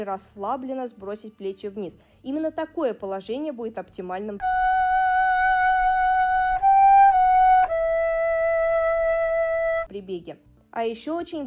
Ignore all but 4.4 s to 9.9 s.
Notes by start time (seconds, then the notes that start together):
4.40 F#5
6.60 G5
7.11 F#5
7.68 E5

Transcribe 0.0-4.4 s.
расслабленно сбросить плечи вниз. Именно такое положение будет оптимальным